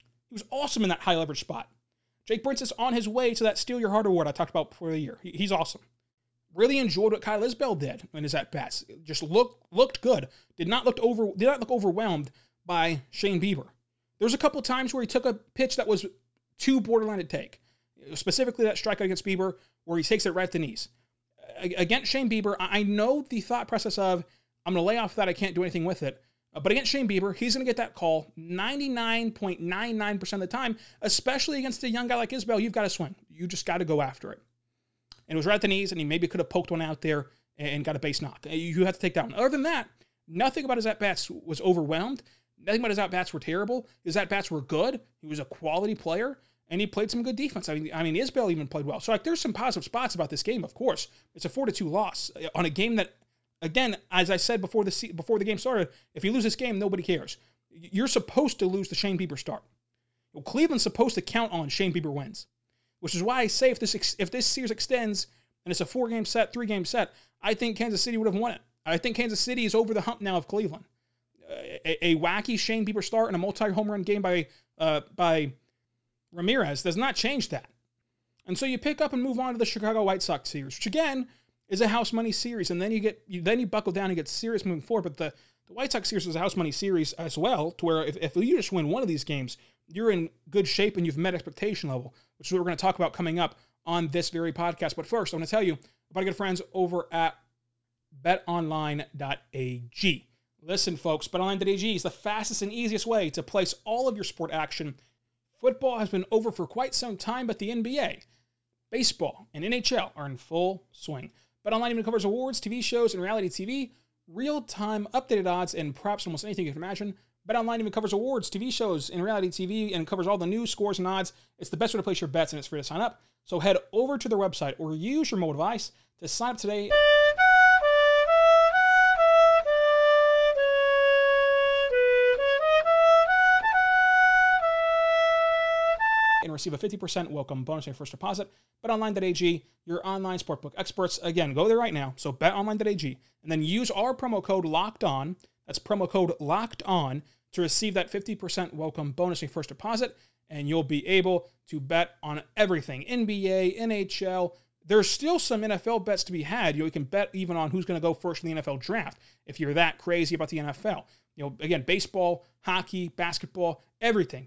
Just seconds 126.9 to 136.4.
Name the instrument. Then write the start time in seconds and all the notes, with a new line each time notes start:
clarinet
126.90 D5
127.37 F#5
127.81 D5
128.26 E5
128.72 F#5
129.16 E5
129.64 D5
130.55 C#5
131.91 B4
132.37 C#5
132.59 D#5
132.84 E5
133.27 F#5
133.62 A5
133.72 F#5
134.60 E5
135.98 A5